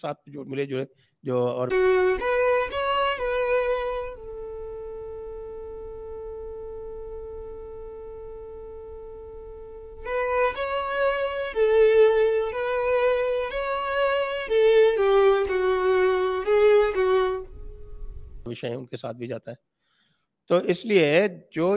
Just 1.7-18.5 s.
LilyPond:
\new Staff \with { instrumentName = "violin" } { \time 4/4 \tempo 4 = 122 fis'4 b'4 cis''4 b'4~ | b'4 a'2.~ | a'1~ | a'1~ |
a'4 b'4 cis''2 | a'2 b'2 | cis''2 a'4 g'4 | fis'2 gis'4 fis'4 | }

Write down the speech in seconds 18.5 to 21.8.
विषय हैं, उनके साथ भी जाता है। तो इसलिए जो